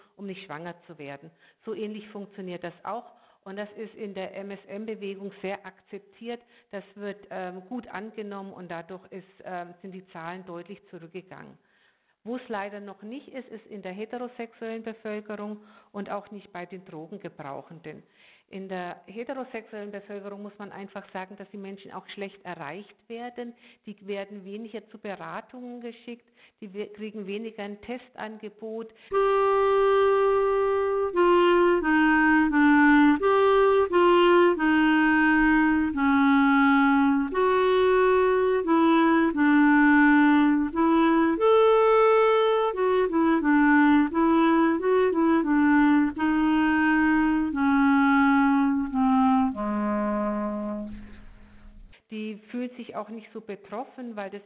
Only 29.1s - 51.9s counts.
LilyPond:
\new Staff \with { instrumentName = "clarinet" } { \time 4/4 \tempo 4 = 88 g'2. f'4 | dis'4 d'4 g'4 f'4 | dis'2 cis'2 | fis'2 e'4 d'4~ |
d'4 e'4 a'2 | fis'8 e'8 d'4 e'4 fis'8 e'8 | d'4 dis'2 cis'4~ | cis'4 c'4 gis2 | }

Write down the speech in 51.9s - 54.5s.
die fühlen sich auch nicht so betroffen, weil das